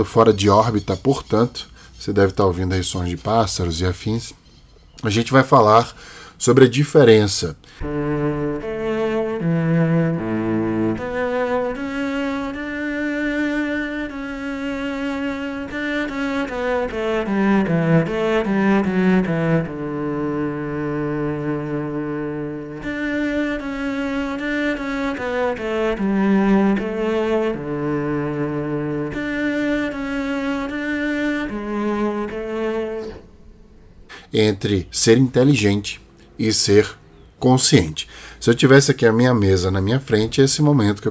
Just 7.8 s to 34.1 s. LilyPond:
\new Staff \with { instrumentName = "cello" } { \time 4/4 \tempo 4 = 76 d4 a4 e4 a,4 | b4 cis'4 d'2 | cis'2 d'8 cis'8 b8 a8 | g8 e8 a8 g8 fis8 e8 d4~ |
d2. d'4 | cis'4 d'8 cis'8 b8 a8 g4 | a4 d2 d'4 | cis'4 d'4 gis4 a4 | }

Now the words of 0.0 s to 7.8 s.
fora de órbita, portanto, você deve estar ouvindo aí sons de pássaros e afins, a gente vai falar sobre a diferença